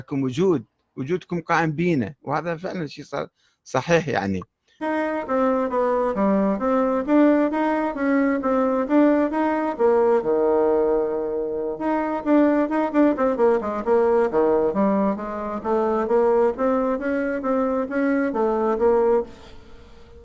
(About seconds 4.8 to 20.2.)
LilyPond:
\new Staff \with { instrumentName = "bassoon" } { \time 4/4 \tempo 4 = 133 dis'4 c'4 b4 g4 | c'4 d'4 dis'4 cis'4 | c'4 d'4 dis'4 ais4 | dis2.~ dis8 dis'8~ |
dis'8 d'4 dis'8 d'8 c'8 ais8 gis8 | ais4 dis4 g4 gis4 | a4 ais4 c'4 cis'4 | c'4 cis'4 a4 ais4 | }